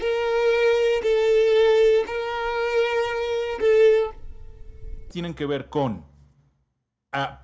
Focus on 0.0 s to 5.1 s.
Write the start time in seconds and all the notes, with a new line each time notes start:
0.00 A#4
1.02 A4
2.06 A#4
3.60 A4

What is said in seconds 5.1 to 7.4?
tienen que ver con, ah,